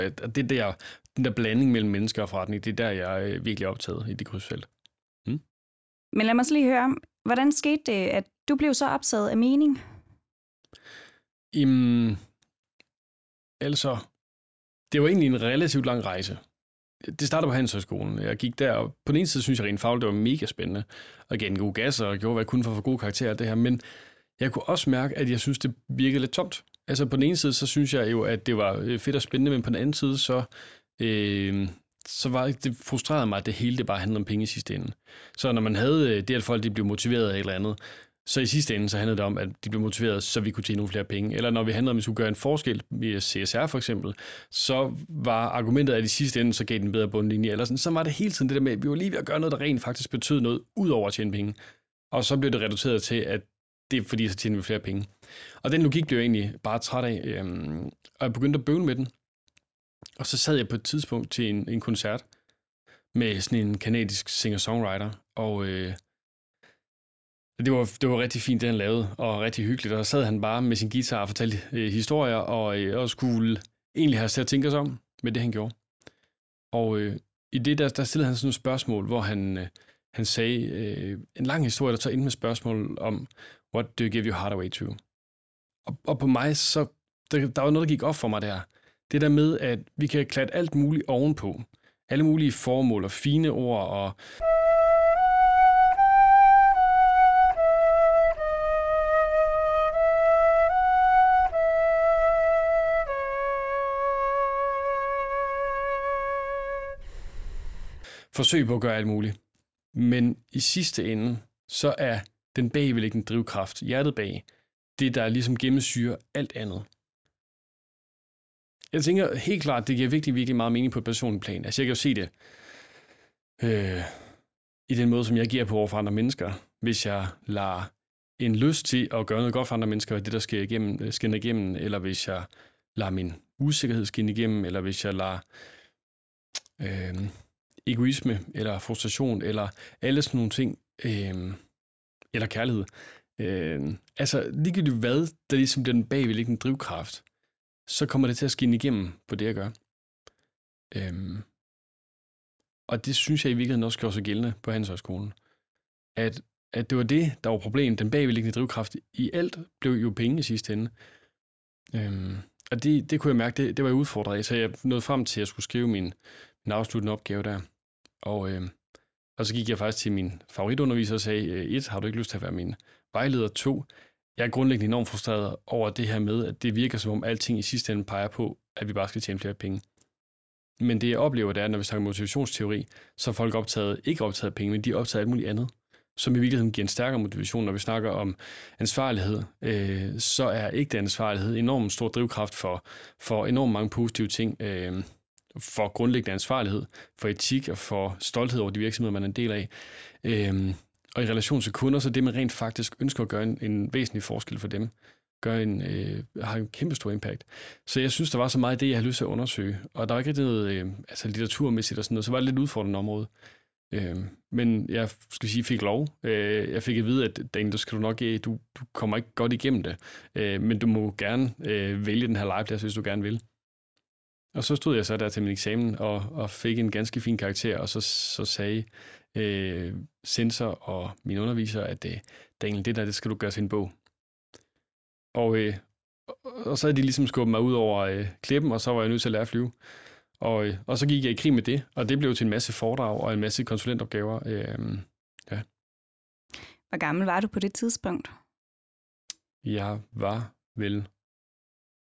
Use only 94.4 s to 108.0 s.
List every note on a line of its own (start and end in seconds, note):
94.40 95.15 E5
95.15 95.94 F#5
95.96 96.73 G5
96.73 97.52 F#5
97.55 98.34 E5
98.36 99.92 D#5
99.92 100.69 E5
100.69 101.48 F#5
101.51 103.06 E5
103.06 107.00 C#5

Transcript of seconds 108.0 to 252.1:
forsøg på at gøre alt muligt. Men i sidste ende, så er den bagvedliggende drivkraft, hjertet bag, det, der ligesom gennemsyrer alt andet. Jeg tænker helt klart, det giver virkelig, virkelig meget mening på et personligt plan. Altså jeg kan jo se det øh, i den måde, som jeg giver på over for andre mennesker. Hvis jeg lader en lyst til at gøre noget godt for andre mennesker, det der sker igennem, øh, skinner igennem, eller hvis jeg lader min usikkerhed skinne igennem, eller hvis jeg lader øh, egoisme, eller frustration, eller alle sådan nogle ting, øh, eller kærlighed. Øh, altså ligegyldigt hvad, der ligesom den bagvedliggende drivkraft, så kommer det til at skinne igennem på det, jeg gør. Øh, og det synes jeg i virkeligheden også gjorde sig gældende på Handelshøjskolen. At, at det var det, der var problemet. Den bagvedliggende drivkraft i alt blev jo penge i sidste ende. Øh, og det, det kunne jeg mærke, det, det var jeg udfordret af, så jeg nåede frem til, at jeg skulle skrive min, min afsluttende opgave der. Og, øh, og så gik jeg faktisk til min favoritunderviser og sagde, øh, et, har du ikke lyst til at være min vejleder? To, jeg er grundlæggende enormt frustreret over det her med, at det virker som om alting i sidste ende peger på, at vi bare skal tjene flere penge. Men det jeg oplever, det er, når vi snakker motivationsteori, så er folk optaget, ikke optaget af penge, men de er optaget af alt muligt andet som i virkeligheden giver en stærkere motivation, når vi snakker om ansvarlighed, øh, så er ikke den ansvarlighed enormt stor drivkraft for, for enormt mange positive ting. Øh, for grundlæggende ansvarlighed, for etik og for stolthed over de virksomheder, man er en del af. Øhm, og i relation til kunder, så det, man rent faktisk ønsker at gøre en, en væsentlig forskel for dem, gør en, øh, har en kæmpe stor impact. Så jeg synes, der var så meget af det, jeg havde lyst til at undersøge. Og der var ikke rigtig noget øh, altså litteraturmæssigt og sådan noget, så var det lidt udfordrende område. Øh, men jeg skal sige, fik lov. Øh, jeg fik at vide, at Daniel, du skal du nok, øh, du, du kommer ikke godt igennem det, øh, men du må gerne øh, vælge den her legeplads, hvis du gerne vil. Og så stod jeg så der til min eksamen og, og fik en ganske fin karakter, og så, så sagde øh, sensor og min underviser, at øh, Daniel, det der, det skal du gøre til en bog. Og, øh, og så havde de ligesom skubbet mig ud over øh, klippen, og så var jeg nødt til at lære at flyve. Og, øh, og så gik jeg i krig med det, og det blev til en masse foredrag og en masse konsulentopgaver. Øh, ja. Hvor gammel var du på det tidspunkt? Jeg var vel...